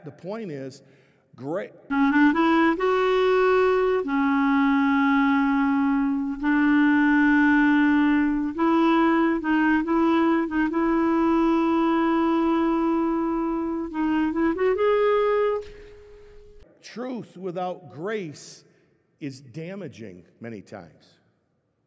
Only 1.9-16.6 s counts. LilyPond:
\new Staff \with { instrumentName = "clarinet" } { \time 4/4 \tempo 4 = 140 cis'8 d'8 e'4 fis'2~ | fis'4 cis'2.~ | cis'2~ cis'8 d'4.~ | d'2.~ d'8 e'8~ |
e'4. dis'4 e'4. | dis'8 e'2.~ e'8~ | e'1 | dis'4 e'8 fis'8 gis'2 | }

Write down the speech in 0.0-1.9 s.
The point is, great,